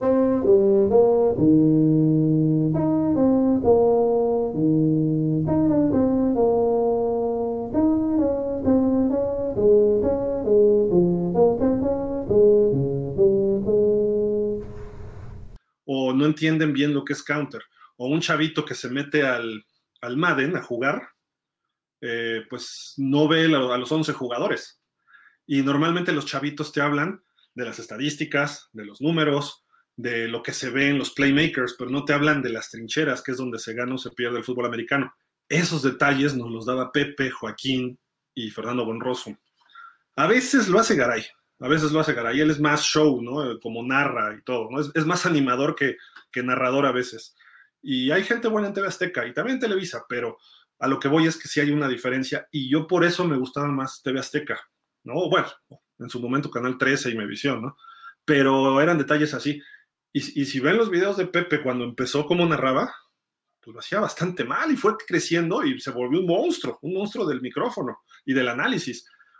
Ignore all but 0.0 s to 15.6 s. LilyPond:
\new Staff \with { instrumentName = "tuba" } { \time 4/4 \tempo 4 = 132 c'4 g4 ais4 dis4~ | dis2 dis'4 c'4 | ais2 dis2 | dis'8 d'8 c'4 ais2~ |
ais4 dis'4 cis'4 c'4 | cis'4 gis4 cis'4 gis4 | f4 ais8 c'8 cis'4 gis4 | cis4 g4 gis2 | }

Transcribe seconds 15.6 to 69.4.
o no entienden bien lo que es counter, o un chavito que se mete al, al Madden a jugar, eh, pues no ve a los 11 jugadores y normalmente los chavitos te hablan de las estadísticas, de los números, de lo que se ve en los playmakers, pero no te hablan de las trincheras, que es donde se gana o se pierde el fútbol americano. Esos detalles nos los daba Pepe, Joaquín y Fernando Bonroso. A veces lo hace Garay, a veces lo hace Garay. Él es más show, ¿no? Como narra y todo, ¿no? Es, más animador que, que, narrador a veces. Y hay gente buena en TV Azteca y también en Televisa, pero a lo que voy es que sí hay una diferencia y yo por eso me gustaba más TV Azteca. ¿no? Bueno, en su momento Canal 13 y Mevisión, ¿no? Pero eran detalles así. Y, si ven los videos de Pepe cuando empezó como narraba, pues lo hacía bastante mal y fue creciendo y se volvió un monstruo, un monstruo del micrófono y del análisis.